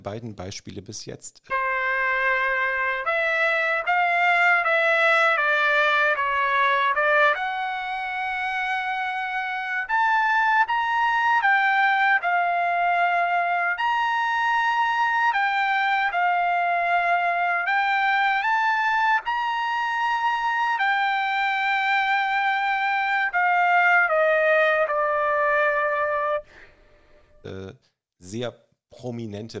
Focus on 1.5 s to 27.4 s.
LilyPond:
\new Staff \with { instrumentName = "trumpet" } { \time 4/4 \tempo 4 = 77 c''2 e''4 f''4 | e''4 d''4 cis''4 d''8 fis''8~ | fis''2~ fis''8. a''4 ais''16~ | ais''8. g''4 f''2 ais''16~ |
ais''4.~ ais''16 g''4 f''4~ f''16~ | f''8. g''4 a''4 ais''4~ ais''16~ | ais''8. g''2.~ g''16 | f''4 dis''4 d''2 | }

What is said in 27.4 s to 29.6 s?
äh, sehr prominente